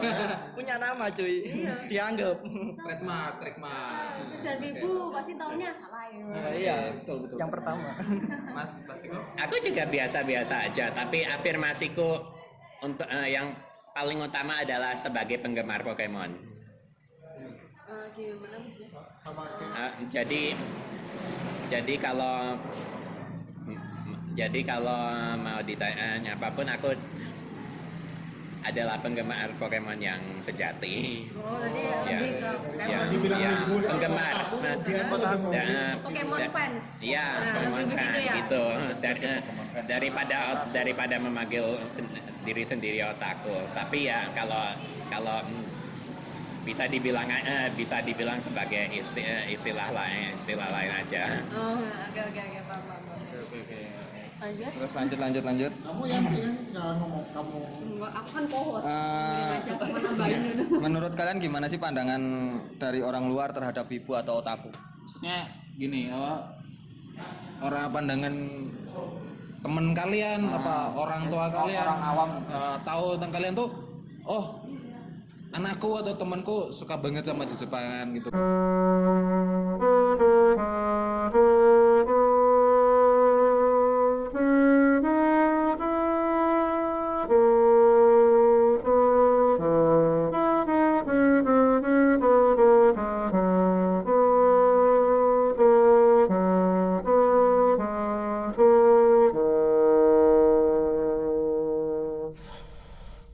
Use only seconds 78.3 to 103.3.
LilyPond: \new Staff \with { instrumentName = "bassoon" } { \time 4/4 \tempo 4 = 80 fis2 b8 ais8 gis4 | ais4 b2. | cis'4 dis'4 e'2 | ais2 b4 e4 |
e'8 dis'8 cis'8 c'8 cis'8 b8 ais8 gis8 | fis4 b2 ais4 | fis4 b4 gis4 ais4 | dis1 | }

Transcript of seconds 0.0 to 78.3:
Punya nama cuy. Dianggap. Trademark, trademark. Presiden wibu pasti taunya salah ya. Nah, iya, betul, betul. Yang pertama. Mas, pasti kok. Aku juga biasa-biasa aja, tapi afirmasiku untuk eh, yang paling utama adalah sebagai penggemar Pokemon. Eh, gimana? sama Eh, jadi jadi kalau jadi kalau mau ditanya apa pun aku adalah penggemar Pokemon yang sejati. Oh, tadi Ya. lebih ke Ya, Pokemon. dibilang ya, penggemar. Nah, dia Da- Pokemon da- fans. Iya, Nah, Pokemon fans begitu ya? gitu. Dari, daripada daripada memanggil sen- diri sendiri otaku. Tapi ya kalau kalau bisa dibilang eh, bisa dibilang sebagai isti- eh, istilah lain istilah lain aja. Oh, oke oke oke paham. Lanjut. Terus lanjut lanjut lanjut. kamu yang yang nggak ngomong kamu Enggak, aku kan. Eh, dulu. Menurut kalian gimana sih pandangan dari orang luar terhadap wibu atau otaku? Maksudnya gini, apa orang pandangan temen kalian apa orang tua kalian orang awam. eh, tahu tentang kalian tuh oh anakku atau temanku suka banget sama Jepangan gitu.